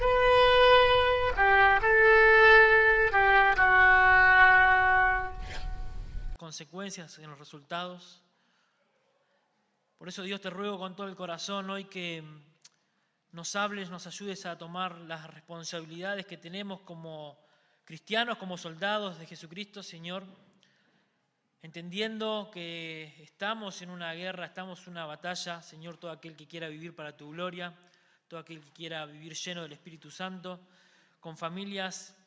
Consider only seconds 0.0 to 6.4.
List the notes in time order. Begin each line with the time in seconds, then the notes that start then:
0.00 B4
1.36 G4
1.82 A4
3.12 G4
3.56 F#4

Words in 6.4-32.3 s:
consecuencias, en los resultados. Por eso, Dios, te ruego con todo el corazón hoy que nos hables, nos ayudes a tomar las responsabilidades que tenemos como cristianos, como soldados de Jesucristo, Señor entendiendo que estamos en una guerra, estamos en una batalla, Señor, todo aquel que quiera vivir para tu gloria, todo aquel que quiera vivir lleno del Espíritu Santo, con familias